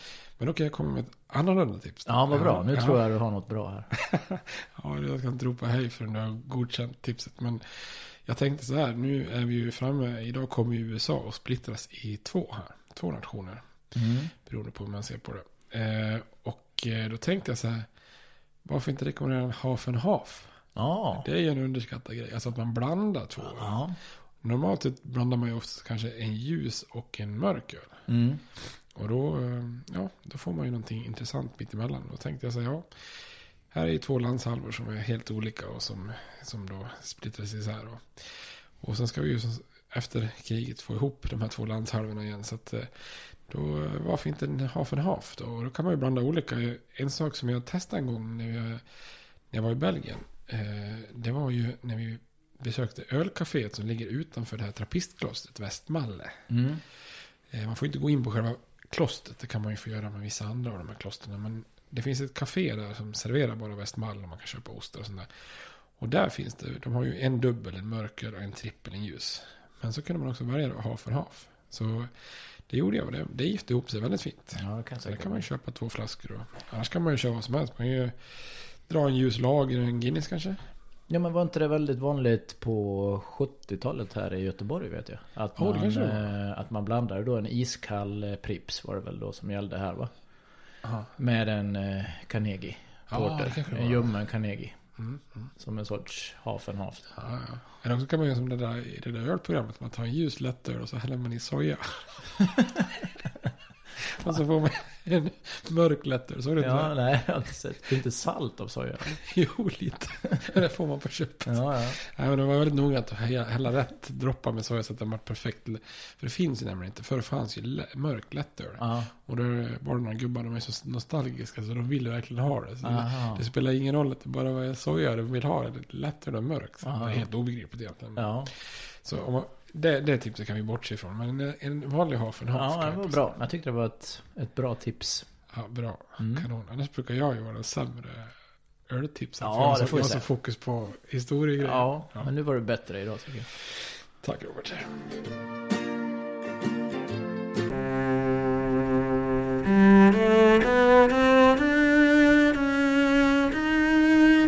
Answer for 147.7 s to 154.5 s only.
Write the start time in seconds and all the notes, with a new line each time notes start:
147.70 C3
149.65 G3
150.12 A3
150.63 B3
151.10 C4
151.58 D4
152.54 C#4
153.52 D#4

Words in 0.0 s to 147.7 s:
Ja. Men okej, jag kommer med ett annorlunda tips. då. vad bra. Nu ja. tror jag du har något bra här. Ja, jag ska inte ropa hej förrän du har godkänt tipset. Men jag tänkte så här, nu är vi ju framme, idag kommer ju USA att splittras i två här. Två nationer. Mm. Beroende på hur man ser på det. Eh, och eh, då tänkte jag så här, varför inte rekommendera en half and half? Ja. Det är ju en underskattad grej, alltså att man blandar två. Ja. Normalt blandar man ju ofta kanske en ljus och en mörk öl. Mm. Och då, eh, ja, då får man ju någonting intressant mitt emellan. Då tänkte jag så här, ja, här är ju två landshalvor som är helt olika och som, som då splittras isär. Och, och sen ska vi ju efter kriget få ihop de här två landshalvorna igen. Så att eh, då, eh, varför inte en half and half då? Och då kan man ju blanda olika. En sak som jag testade en gång när jag, när jag var i Belgien. Eh, det var ju när vi besökte ölcaféet som ligger utanför det här trappistklostret Västmalle. Mm. Eh, Man får inte gå in på själva klostret. Det kan man ju få göra med vissa andra av de här klostren. Men det finns ett café där som serverar bara Västmall och man kan köpa ostar och sånt där. Och där finns det, de har ju en dubbel, en mörker och en trippel, en ljus. Men så kunde man också välja då half and half. Så det gjorde jag och det, det gifte ihop sig väldigt fint. Ja, det kan Så där kan man ju köpa två flaskor då. Annars kan man ju köra vad som helst. Man kan ju dra en ljus lager, en Guinness kanske. Ja men var inte det väldigt vanligt på 70-talet här i Göteborg vet jag? Att man, var. eh, att man blandade då en iskall eh, Prips var det väl då som gällde här va? Aha. Med en eh, Carnegie Porter. det en ljummen Carnegie. Mm, mm. Som en sorts half and half. Ja, ja. Eller också kan man göra som det där i det där ölprogrammet. Man tar en ljus lättöl och så häller man i soja. och så får man en mörk lättöl. Så är det inte Ja, det? nej jag har inte sett. Det är inte salt av soja. Jo, lite. det får man på köpet. Ja, ja. Nej, men det var väldigt noga att hälla rätt droppar med soja så att den var perfekt. För det finns ju nämligen inte. Förr fanns ju mörk lättöl. ja. Och då var det några gubbar, de är så nostalgiska så de ville verkligen ha det. Så det, Aha. det spelar ingen roll att det bara var soja de vill ha. Det lättöl och mörk. Så Aha. det är helt obegripligt egentligen. Ja, Så om man, det, det tipset kan vi bortse ifrån. Men en, en vanlig half. ja det var bra. Jag tyckte det var ett, ett bra tips. Ja, bra. Mm. Kanon. Annars brukar jag ju vara den sämre öltipsen. Ja, för jag det får vi jag så fokus på historiegrejer. Ja, Ja. men nu var det bättre idag tycker jag. Tack Robert.